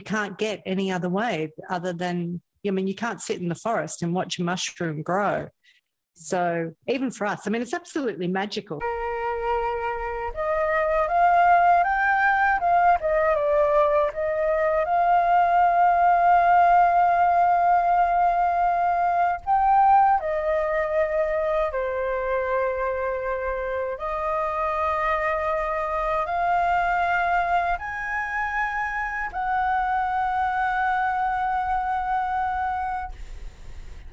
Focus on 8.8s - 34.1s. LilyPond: \new Staff \with { instrumentName = "flute" } { \time 4/4 \tempo 4 = 79 ais'2 dis''4 f''4 | g''4 f''8 dis''8 d''4 dis''4 | f''1~ | f''2 g''4 dis''4~ |
dis''4 c''2. | dis''2. f''4~ | f''4 gis''2 fis''4~ | fis''1 | }